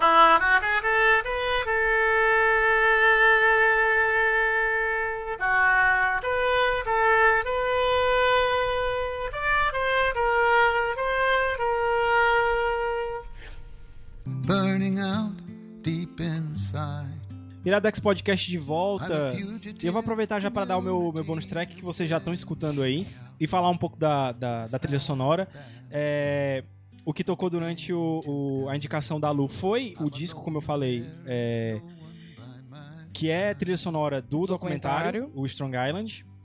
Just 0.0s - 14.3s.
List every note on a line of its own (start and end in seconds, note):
0.00 0.39 E4
0.39 0.60 F#4
0.61 0.82 G#4
0.82 1.23 A4
1.24 1.65 B4
1.65 5.38 A4
5.39 6.21 F#4
6.22 6.84 B4
6.85 7.44 A4
7.44 9.31 B4
9.32 9.72 D5
9.72 10.14 C5
10.14 10.96 A#4
10.96 11.58 C5
11.58 13.23 A#4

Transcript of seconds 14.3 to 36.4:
burning out deep inside. Iradex Podcast de volta. E eu vou aproveitar já para dar o meu, meu bônus track que vocês já estão escutando aí e falar um pouco da, da, da trilha sonora. É, o que tocou durante o, o- a indicação da Lu foi o disco, como eu falei, é, que é trilha sonora do documentário, Documentário. o Strong Island.